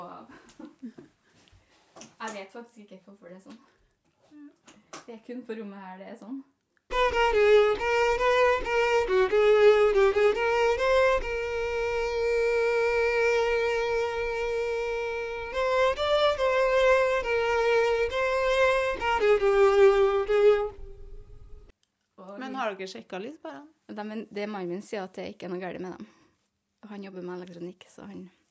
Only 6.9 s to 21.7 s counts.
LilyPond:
\new Staff \with { instrumentName = "violin" } { \time 4/4 \tempo 4 = 139 b'8 ais'8 gis'4 ais'4 b'4 | ais'4 fis'8 gis'4. g'8 gis'8 | ais'4 c''4 ais'2~ | ais'1~ |
ais'1 | c''4 d''4 c''2 | ais'2 c''2 | ais'8 gis'8 g'2 gis'4 | }